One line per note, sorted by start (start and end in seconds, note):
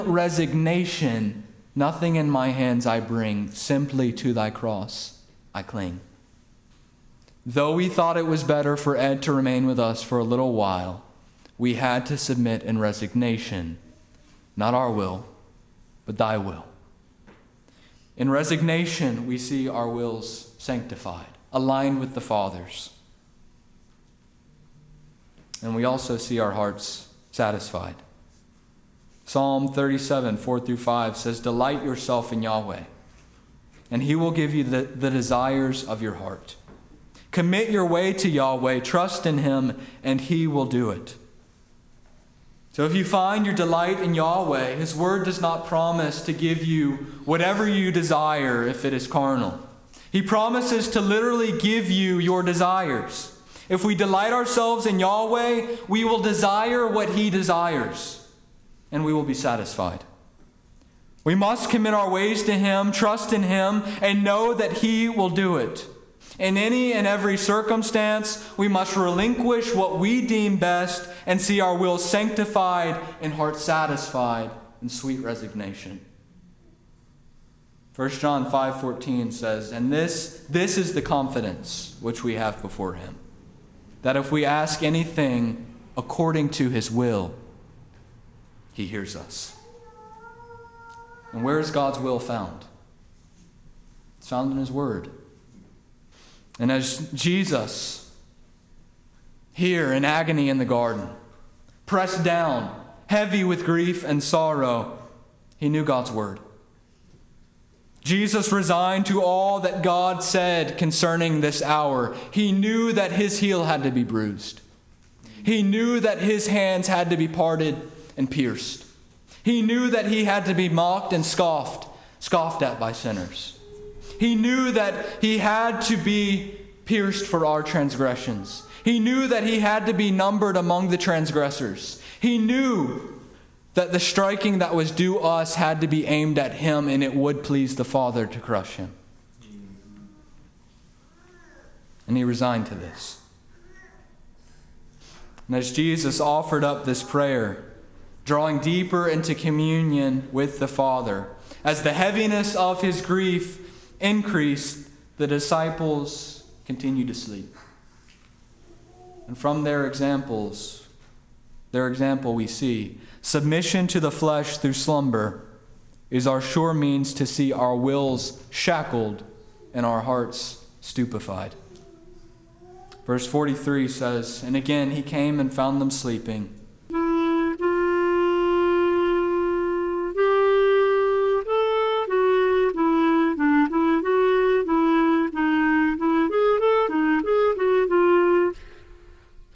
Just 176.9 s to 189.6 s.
176.90 177.55 E4
177.59 180.14 F4
180.14 181.43 G4
181.45 182.07 A4
182.07 182.72 F#4
182.74 183.35 E4
183.35 183.67 D4
183.69 184.01 E4
184.01 184.64 F#4
184.64 185.29 E4
185.32 185.96 D#4
185.97 186.29 E4
186.29 186.59 G#4
186.59 186.89 A4
186.89 187.21 D#4
187.23 187.55 G#4
187.55 187.87 F#4
187.87 188.52 F4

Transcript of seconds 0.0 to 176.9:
resignation, nothing in my hands I bring, simply to thy cross I cling. Though we thought it was better for Ed to remain with us for a little while, we had to submit in resignation, not our will, but thy will. In resignation, we see our wills sanctified, aligned with the Father's. And we also see our hearts satisfied. Psalm 37, 4 through 5 says, Delight yourself in Yahweh, and he will give you the, the desires of your heart. Commit your way to Yahweh, trust in him, and he will do it. So if you find your delight in Yahweh, his word does not promise to give you whatever you desire if it is carnal. He promises to literally give you your desires. If we delight ourselves in Yahweh, we will desire what he desires, and we will be satisfied. We must commit our ways to him, trust in him, and know that he will do it. In any and every circumstance, we must relinquish what we deem best and see our will sanctified and heart satisfied in sweet resignation. 1 John 5:14 says, "And this this is the confidence which we have before him, that if we ask anything according to his will, he hears us." And where is God's will found? It's found in his word. And as Jesus, here in agony in the garden, pressed down, heavy with grief and sorrow, he knew God's word. Jesus resigned to all that God said concerning this hour. He knew that his heel had to be bruised. He knew that his hands had to be parted and pierced. He knew that he had to be mocked and scoffed, scoffed at by sinners. He knew that he had to be pierced for our transgressions. He knew that he had to be numbered among the transgressors. He knew that the striking that was due us had to be aimed at him and it would please the Father to crush him. And he resigned to this. And as Jesus offered up this prayer, drawing deeper into communion with the Father, as the heaviness of his grief increased, the disciples continued to sleep. And from their examples, their example, we see submission to the flesh through slumber is our sure means to see our wills shackled and our hearts stupefied. Verse 43 says, And again he came and found them sleeping,